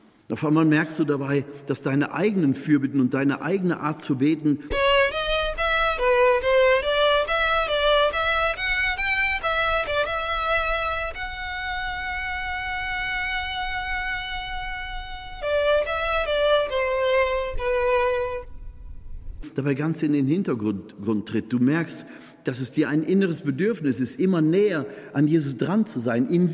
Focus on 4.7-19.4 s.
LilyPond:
\new Staff \with { instrumentName = "violin" } { \time 4/4 \tempo 4 = 140 cis''4 dis''4 e''4 b'4 | c''4 d''4 e''4 d''4 | e''4 fis''4 g''4 e''4 | d''8 e''2~ e''8 fis''4~ |
fis''1~ | fis''1~ | fis''4 d''4 e''4 d''4 | c''2 b'2 | }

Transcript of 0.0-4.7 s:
Auf einmal merkst du dabei, dass deine eigenen Fürbitten und deine eigene Art zu beten